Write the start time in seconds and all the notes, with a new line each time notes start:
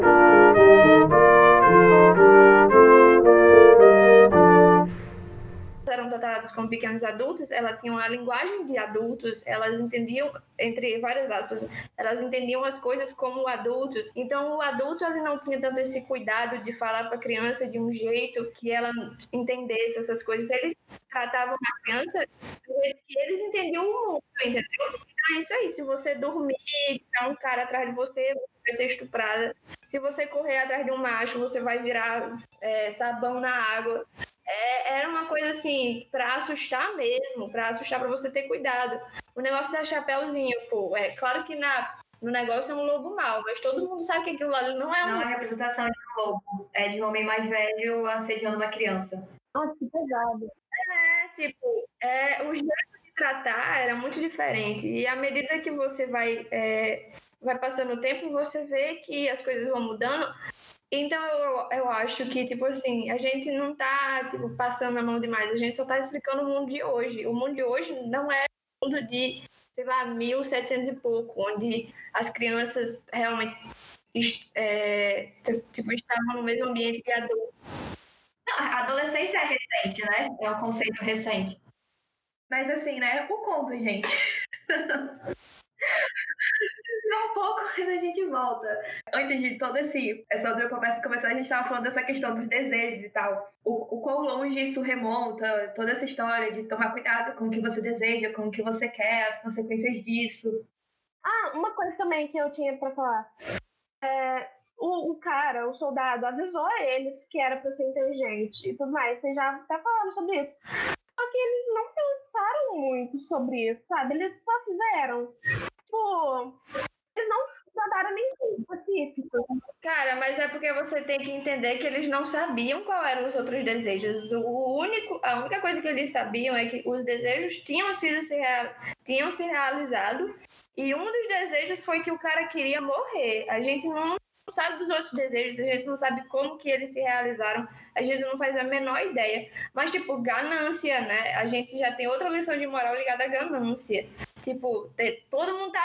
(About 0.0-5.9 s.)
0.00 A#3 D4 F4 A#4
0.29 G#3
0.53 G3 D#4 G4 D#5
0.80 D#3 A4
1.09 A#3 F4 A#4 D5
1.61 F3 A4 C5
1.90 D#4
2.15 G3 D4 G4 A#4
2.69 A3 C4 F4 C5
3.22 A#3 D5
3.51 A3
3.75 G3 A#4 D#5
4.31 F3 D4 A4 D5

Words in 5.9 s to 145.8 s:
eram tratadas como pequenos adultos, elas tinham a linguagem de adultos, elas entendiam, entre várias aspas, elas entendiam as coisas como adultos. Então, o adulto, ele não tinha tanto esse cuidado de falar para a criança de de um jeito que ela entendesse essas coisas. Eles tratavam a criança que eles entendiam o mundo, entendeu? Então é isso aí. Se você dormir, tiver um cara atrás de você, você vai ser estuprada. Se você correr atrás de um macho, você vai virar é, sabão na água. É, era uma coisa assim, para assustar mesmo, para assustar, para você ter cuidado. O negócio da chapéuzinho, pô, é claro que na no negócio é um lobo mau, mas todo mundo sabe que aquilo ali não é um. Não é representação de um lobo, é de um homem mais velho assediando uma criança. Nossa, que pesado. É, tipo, é, o jeito de tratar era muito diferente. E à medida que você vai, é, vai passando o tempo, você vê que as coisas vão mudando. Então eu, eu acho que, tipo assim, a gente não tá, tipo, passando a mão demais, a gente só tá explicando o mundo de hoje. O mundo de hoje não é o mundo de, sei lá, 1700 e pouco, onde as crianças realmente é, tipo, estavam no mesmo ambiente que adultos. Não, a adolescência é recente, né? É um conceito recente. Mas assim, né? O conto, gente. um pouco quando a gente volta. Antes de toda esse, essa outra conversa começar, a gente estava falando dessa questão dos desejos e tal. O, o quão longe isso remonta, toda essa história de tomar cuidado com o que você deseja, com o que você quer, as consequências disso. Ah, uma coisa também que eu tinha para falar. É, o, o, cara, o soldado, avisou a eles que era para ser inteligente e tudo mais. Vocês já até falaram sobre isso. Só que eles não pensaram muito sobre isso, sabe? Eles só fizeram. Tipo, eles não mandaram nem específico. Cara, mas é porque você tem que entender que eles não sabiam qual eram os outros desejos. O único, a única coisa que eles sabiam é que os desejos tinham sido se, tinham se realizado e um dos desejos foi que o cara queria morrer. A gente não sabe dos outros desejos, a gente não sabe como que eles se realizaram, a gente não faz a menor ideia. Mas, tipo, ganância, né? A gente já tem outra lição de moral ligada à ganância. Tipo, todo mundo tá